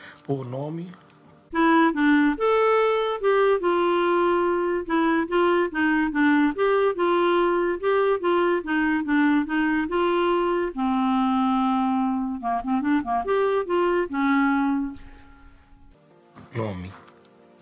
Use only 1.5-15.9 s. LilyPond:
\new Staff \with { instrumentName = "clarinet" } { \time 4/4 \tempo 4 = 143 e'4 d'4 a'2 | g'4 f'2. | e'4 f'4 dis'4 d'4 | g'4 f'2 g'4 |
f'4 dis'4 d'4 dis'4 | f'2 c'2~ | c'2 ais8 c'8 d'8 ais8 | g'4 f'4 cis'2 | }